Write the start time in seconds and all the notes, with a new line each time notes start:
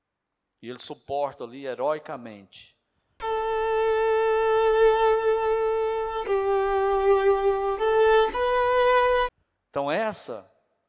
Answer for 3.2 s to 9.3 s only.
3.20 A4
6.26 G4
7.78 A4
8.33 B4